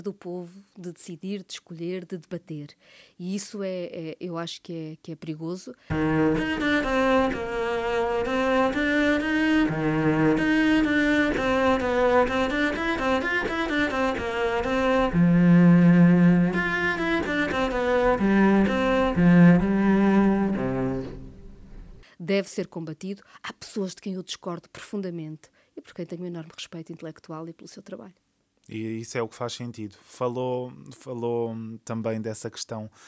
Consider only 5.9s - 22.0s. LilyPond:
\new Staff \with { instrumentName = "cello" } { \time 4/4 \tempo 4 = 127 dis4 dis'8 d'8 c'4 ais4~ | ais4 c'4 d'4 dis'4 | dis4. dis'4 d'4 c'8~ | c'8 b4 c'8 d'8 e'8 c'8 f'8 |
e'8 d'8 c'8 ais4 c'4 f8~ | f2~ f8 f'4 e'8 | d'8 c'8 b4 g4 c'4 | f4 g2 c4 | }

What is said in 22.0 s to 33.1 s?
deve ser combatido. Há pessoas de quem eu discordo profundamente e por quem tenho um enorme respeito intelectual e pelo seu trabalho. E isso é o que faz sentido. Falou, falou também dessa questão